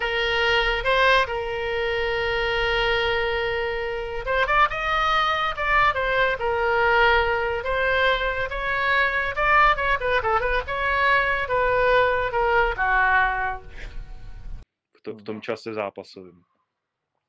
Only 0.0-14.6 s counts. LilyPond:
\new Staff \with { instrumentName = "oboe" } { \time 4/4 \tempo 4 = 141 ais'2 c''4 ais'4~ | ais'1~ | ais'2 c''8 d''8 dis''4~ | dis''4 d''4 c''4 ais'4~ |
ais'2 c''2 | cis''2 d''4 cis''8 b'8 | a'8 b'8 cis''2 b'4~ | b'4 ais'4 fis'2 | }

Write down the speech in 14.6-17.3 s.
v, to, v tom čase zápasovým.